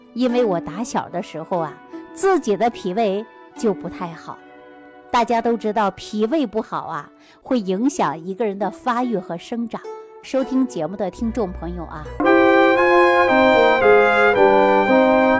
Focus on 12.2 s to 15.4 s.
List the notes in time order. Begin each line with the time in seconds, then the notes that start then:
12.20 E4 G4 C5 G5
12.76 F4 G#5
13.27 C4 D#4 G5
13.54 A#3
13.80 G#3 G#4 F5
14.32 G3 D4 B4 G5
14.85 C4 D#4 C5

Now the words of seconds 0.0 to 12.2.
因为我打小的时候啊，自己的脾胃就不太好。大家都知道，脾胃不好啊，会影响一个人的发育和生长。收听节目的听众朋友啊，